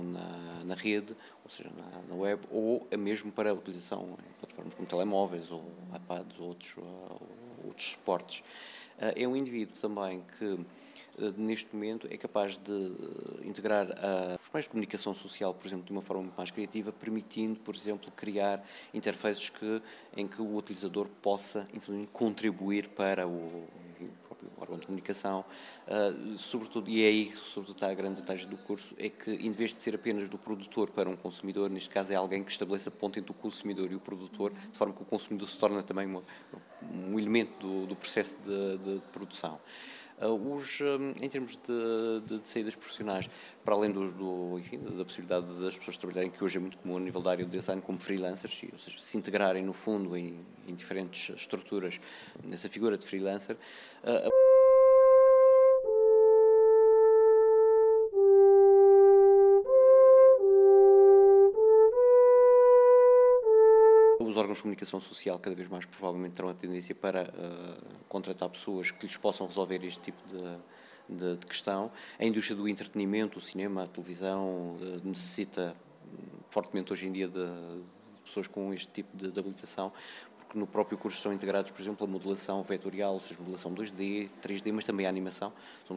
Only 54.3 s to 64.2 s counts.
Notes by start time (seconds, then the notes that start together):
54.30 C5
55.84 A4
58.12 G4
59.64 C5
60.38 G4
61.54 A4
61.92 B4
63.42 A4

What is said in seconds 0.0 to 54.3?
na, na, rede, ou seja, na, na, web, ou mesmo para utilização em plataformas como telemóveis, ou iPads, ou outros, outros suportes. Uh, é um indivíduo também que eh, neste momento é capaz de eh, integrar os meios de comunicação social, por exemplo, de uma forma mais criativa, permitindo, por exemplo, criar interfaces que, em que o utilizador possa contribuir para o, próprio órgão de comunicação, sobretudo, e é aí sobretudo está a grande vantagem do curso, é que em vez de ser apenas do produtor para um consumidor, neste caso é alguém que estabeleça a ponte entre o consumidor e o produtor, de forma que o consumidor se torna também um elemento do, do processo de, de produção. Uh, os, um, em termos de, de, de, saídas profissionais, para além do, do, enfim, da possibilidade das pessoas trabalharem, que hoje é muito comum a nível da área do design, como freelancers, ou seja, se integrarem no fundo em, em diferentes estruturas nessa figura de freelancer, uh,